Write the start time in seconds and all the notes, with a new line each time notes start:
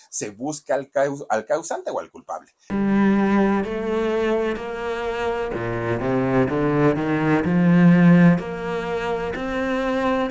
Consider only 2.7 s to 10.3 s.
2.70 G3
3.64 A3
4.56 A#3
5.54 A#2
6.00 C3
6.49 D3
6.96 D#3
7.44 F3
8.38 A#3
9.35 C4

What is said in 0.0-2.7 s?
Se busca al, al causante o al culpable,